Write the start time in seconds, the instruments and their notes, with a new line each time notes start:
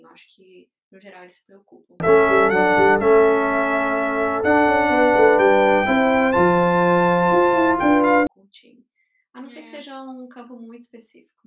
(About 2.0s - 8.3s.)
2.00 tuba A3, trombone C#4, horn A4, trumpet E5
2.29 tuba G3
2.49 tuba F#3, trombone D4, trumpet F#5
2.77 tuba G3
2.99 tuba A3, trombone C#4, trumpet E5
4.43 tuba D4, trombone D4, trumpet F#5
4.66 tuba C#4
4.89 tuba B3, horn B4
5.16 tuba A3
5.38 tuba G3, trumpet G5
5.85 tuba C4, trombone E4, horn C5
6.32 tuba F3, trombone F4, trumpet A5
7.32 tuba F4
7.54 tuba E4
7.79 tuba D4, horn B4, trumpet G5
8.03 trumpet F5